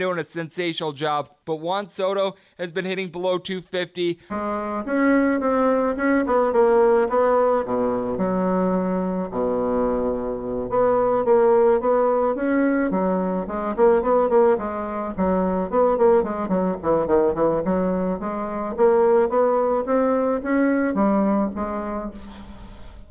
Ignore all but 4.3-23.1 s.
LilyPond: \new Staff \with { instrumentName = "bassoon" } { \time 4/4 \tempo 4 = 108 gis4 cis'4 c'4 cis'8 b8 | ais4 b4 b,4 fis4~ | fis4 b,2~ b,8 b8~ | b8 ais4 b4 cis'4 fis8~ |
fis8 gis8 ais8 b8 ais8 gis4 fis8~ | fis8 b8 ais8 gis8 fis8 e8 dis8 e8 | fis4 gis4 ais4 b4 | c'4 cis'4 g4 gis4 | }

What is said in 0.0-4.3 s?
doing a sensational job. But Juan Soto has been hitting below 250.